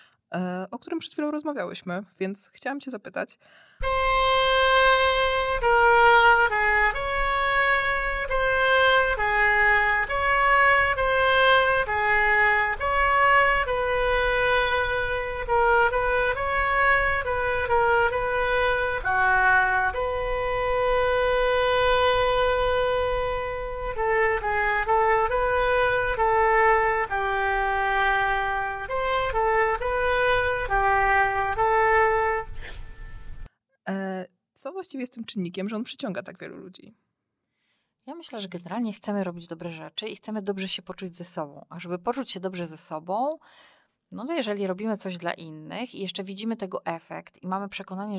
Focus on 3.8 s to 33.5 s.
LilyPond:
\new Staff \with { instrumentName = "oboe" } { \time 4/4 \tempo 4 = 67 c''2 ais'4 gis'8 cis''8~ | cis''4 c''4 gis'4 cis''4 | c''4 gis'4 cis''4 b'4~ | b'4 ais'8 b'8 cis''4 b'8 ais'8 |
b'4 fis'4 b'2~ | b'2~ b'8 a'8 gis'8 a'8 | b'4 a'4 g'2 | c''8 a'8 b'4 g'4 a'4 | }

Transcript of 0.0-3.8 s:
e, o którym przed chwilą rozmawiałyśmy, więc chciałam cię zapytać,